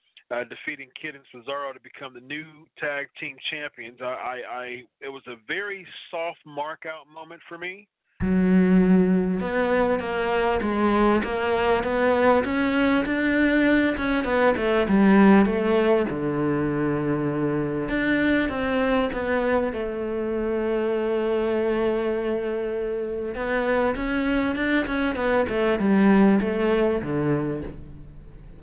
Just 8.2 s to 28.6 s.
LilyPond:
\new Staff \with { instrumentName = "cello" } { \time 4/4 \tempo 4 = 99 fis2 b4 ais4 | gis4 ais4 b4 cis'4 | d'4. cis'8 b8 a8 g4 | a4 d2. |
d'4 c'4 b4 a4~ | a1~ | a4 b4 cis'4 d'8 cis'8 | b8 a8 g4 a4 d4 | }